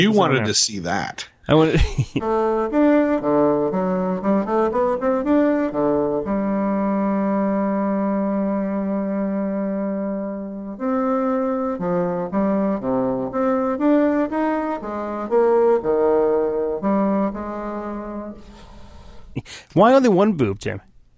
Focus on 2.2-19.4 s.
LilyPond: \new Staff \with { instrumentName = "bassoon" } { \time 4/4 \tempo 4 = 119 a4 d'4 d4 fis4 | g8 a8 b8 c'8 d'4 d4 | g1~ | g1~ |
g4 c'2 f4 | g4 c4 c'4 d'4 | dis'4 gis4 ais4 dis4~ | dis4 g4 gis2 | }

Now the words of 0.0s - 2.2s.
you wanted to see that I wanted.